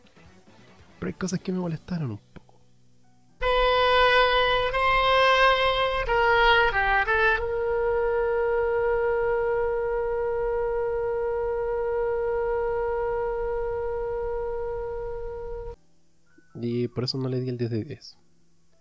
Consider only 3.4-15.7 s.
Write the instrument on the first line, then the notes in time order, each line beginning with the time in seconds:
oboe
3.42 B4
4.72 C5
6.07 A#4
6.72 G4
7.06 A4
7.39 A#4